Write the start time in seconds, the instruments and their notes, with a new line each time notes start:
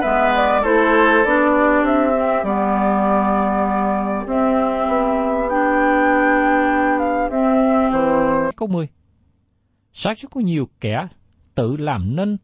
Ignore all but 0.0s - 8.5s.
0.00 bassoon G#3, clarinet B3, oboe B4, flute E5
0.35 flute D5
0.61 bassoon A3, clarinet E4, oboe A4, flute C5
1.24 bassoon B3, clarinet D4, flute D5
1.51 oboe G4
1.82 bassoon C4, flute E5
2.12 clarinet C4
2.43 bassoon G3, clarinet B3, flute D5
4.26 bassoon C4, clarinet C4, flute E5
4.87 bassoon B3
5.49 clarinet D4, flute G5
6.98 flute F5
7.29 bassoon C4, clarinet C4, flute E5
7.91 bassoon E3, flute C5